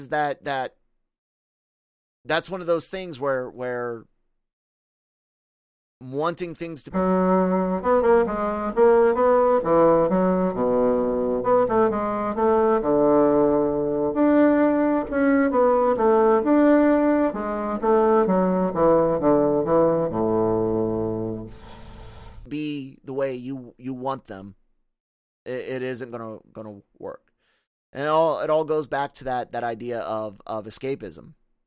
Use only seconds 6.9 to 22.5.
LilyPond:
\new Staff \with { instrumentName = "bassoon" } { \time 4/4 \tempo 4 = 132 fis2 b8 ais8 gis4 | ais4 b4 e4 fis4 | b,2 b8 a8 gis4 | a4 d2. |
d'2 cis'4 b4 | a4 d'2 gis4 | a4 fis4 e4 d4 | e4 a,2. | }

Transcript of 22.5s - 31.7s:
be the way you you want them, it, it isn't gonna gonna work. And it all it all goes back to that that idea of of escapism.